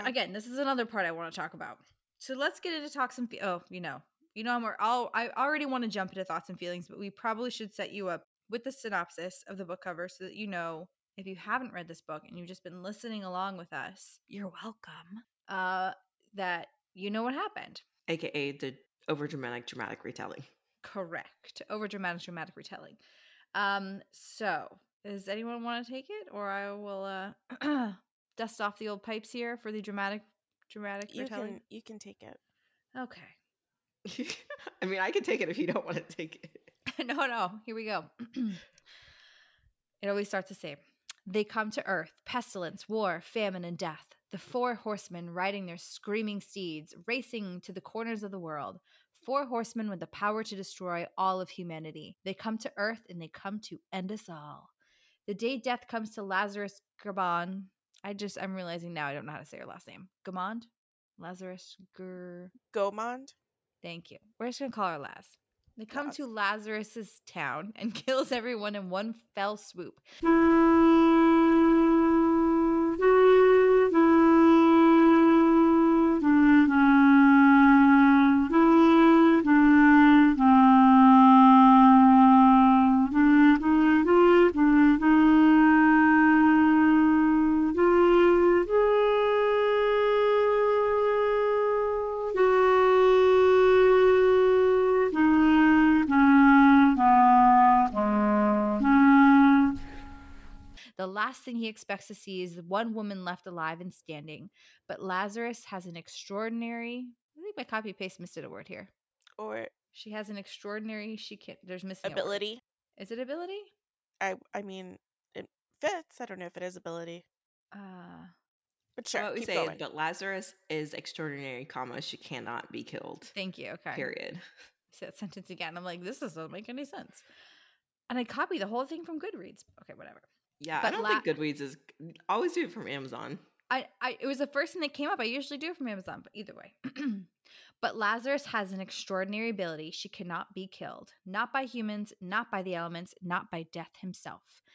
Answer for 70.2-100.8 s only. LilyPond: \new Staff \with { instrumentName = "clarinet" } { \time 4/4 \tempo 4 = 65 e'2. fis'4 | e'2~ e'8 d'8 cis'4~ | cis'4 e'4 d'4 c'4~ | c'2 d'8 dis'8 f'8 d'8 |
dis'2. f'4 | gis'1 | fis'2. dis'4 | cis'4 b4 gis4 cis'4 | }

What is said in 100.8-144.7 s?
The last thing he expects to see is one woman left alive and standing. But Lazarus has an extraordinary. I think my copy paste missed a word here. Or She has an extraordinary. She can't. There's missing ability. Is it ability? I I mean it fits. I don't know if it is ability. Uh But sure, what we say, going. but Lazarus is extraordinary, comma, she cannot be killed. thank you. Okay. Period. That sentence again. I'm like, this doesn't make any sense. And I copy the whole thing from Goodreads. Okay, whatever. Yeah, But I don't La- think Goodreads is always do it from Amazon. I, I it was the first thing that came up. I usually do from Amazon, but either way. but Lazarus has an extraordinary ability. She cannot be killed, not by humans, not by the elements, not by death himself.